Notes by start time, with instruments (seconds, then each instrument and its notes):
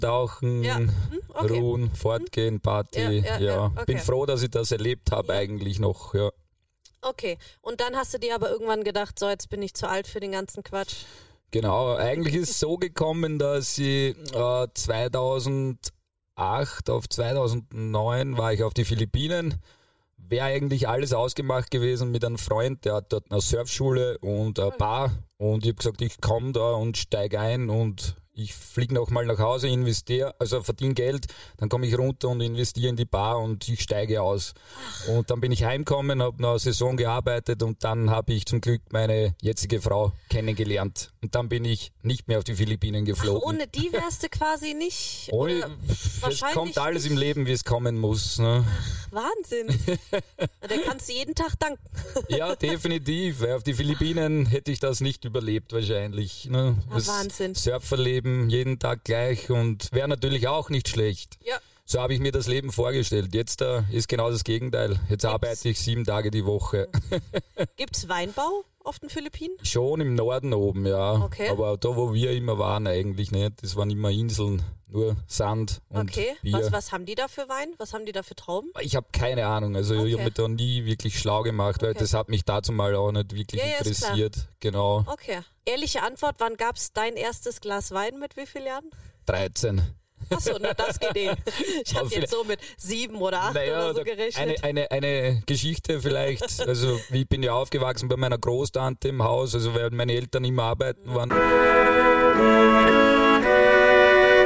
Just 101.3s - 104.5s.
101.30 double bass G#3, cello B3, trumpet E4, clarinet B4
102.34 cello A3, double bass A3, clarinet C#5
102.89 cello C#4
103.42 double bass B3, cello F#4, trumpet B4, clarinet D5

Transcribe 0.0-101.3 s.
tauchen, ja. hm, okay. ruhen, fortgehen, Party. Ja, ja, ja. Okay. bin froh, dass ich das erlebt habe eigentlich noch. Ja. Okay, und dann hast du dir aber irgendwann gedacht, so jetzt bin ich zu alt für den ganzen Quatsch. Genau, eigentlich ist es so gekommen, dass ich äh, 2008 auf 2009 war ich auf die Philippinen wäre eigentlich alles ausgemacht gewesen mit einem Freund, der hat dort eine Surfschule und eine Bar. Und ich habe gesagt, ich komme da und steige ein und ich fliege noch mal nach Hause, investiere, also verdiene Geld, dann komme ich runter und investiere in die Bar und ich steige aus. Und dann bin ich heimgekommen, habe noch eine Saison gearbeitet und dann habe ich zum Glück meine jetzige Frau kennengelernt. Und dann bin ich nicht mehr auf die Philippinen geflogen. Ach, ohne die wärst du quasi nicht. Ohne, es kommt alles nicht. im Leben, wie es kommen muss. Ne? Ach, Wahnsinn. da kannst du jeden Tag danken. ja, definitiv. Auf die Philippinen hätte ich das nicht überlebt wahrscheinlich. Ne? Ach, Wahnsinn. Surferleben Leben jeden Tag gleich und wäre natürlich auch nicht schlecht. Ja. So habe ich mir das Leben vorgestellt. Jetzt äh, ist genau das Gegenteil. Jetzt arbeite ich sieben Tage die Woche. Gibt's Weinbau auf den Philippinen? Schon im Norden oben, ja. Okay. Aber da, wo wir immer waren, eigentlich nicht. Das waren immer Inseln, nur Sand und Okay. Bier. Was, was haben die da für Wein? Was haben die da für Trauben? Ich habe keine Ahnung. Also Okay. ich habe mich da nie wirklich schlau gemacht, weil Okay. das hat mich dazu mal auch nicht wirklich Ja, ja, interessiert. Genau. Okay. Ehrliche Antwort, wann gab's dein erstes Glas Wein mit wie vielen Jahren? 13. Achso, na das geht eh. Ich habe jetzt so mit sieben oder acht oder so gerechnet. Eine, eine, eine Geschichte vielleicht. Also ich bin ja aufgewachsen bei meiner Großtante im Haus, also weil meine Eltern immer arbeiten waren